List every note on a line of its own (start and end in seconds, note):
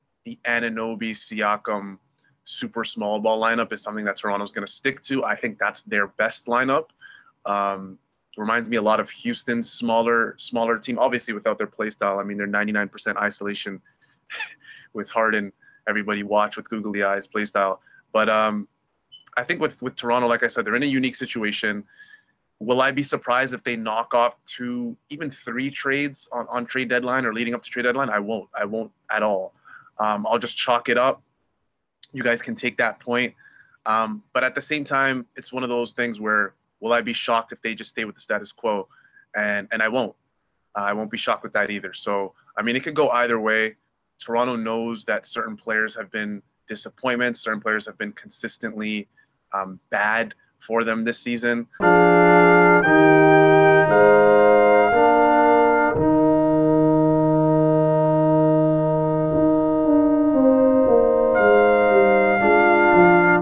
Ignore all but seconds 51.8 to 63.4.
51.80 52.82 F3
51.80 52.83 D4
51.80 52.83 G#4
51.80 52.82 F5
52.82 53.85 D#3
52.82 54.91 D#4
52.82 53.87 G4
52.82 53.85 G5
53.88 54.91 G#3
53.88 54.90 C5
53.88 55.96 F5
54.90 55.95 A#3
54.90 55.95 D4
54.90 60.33 A#4
55.95 59.31 D#3
55.95 62.40 D#4
55.95 61.34 G5
59.33 59.85 D#4
59.85 60.33 D4
60.33 60.85 C4
60.33 62.41 C5
60.87 61.38 A#3
61.34 61.90 G#3
61.34 63.41 F5
61.90 62.41 G3
62.40 62.92 G#3
62.40 63.41 D4
62.40 63.41 F4
62.94 63.41 F3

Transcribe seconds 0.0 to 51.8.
the Anunoby Siakam super small ball lineup is something that Toronto's going to stick to. I think that's their best lineup. Um, reminds me a lot of Houston's smaller smaller team. Obviously, without their play style, I mean they're 99% isolation with Harden. Everybody watch with googly eyes play style. But um, I think with with Toronto, like I said, they're in a unique situation will I be surprised if they knock off two, even three trades on, on trade deadline or leading up to trade deadline? I won't. I won't at all. Um, I'll just chalk it up. You guys can take that point. Um, but at the same time, it's one of those things where will I be shocked if they just stay with the status quo? And and I won't. Uh, I won't be shocked with that either. So I mean, it could go either way. Toronto knows that certain players have been disappointments. Certain players have been consistently um, bad for them this season.